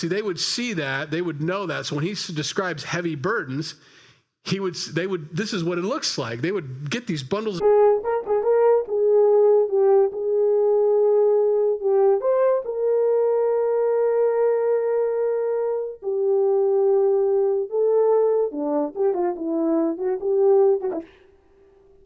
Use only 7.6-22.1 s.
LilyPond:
\new Staff \with { instrumentName = "horn" } { \time 4/4 \tempo 4 = 143 gis'4 ais'8 gis'8 ais'4 gis'4~ | gis'4 g'4 gis'2~ | gis'2 g'4 c''4 | ais'1~ |
ais'1 | g'1 | a'2 d'4 g'8 f'8 | e'4. fis'8 g'4. fis'16 e'16 | }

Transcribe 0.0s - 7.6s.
See, they would see that, they would know that. So when he describes heavy burdens, he would they would this is what it looks like they would get these bundles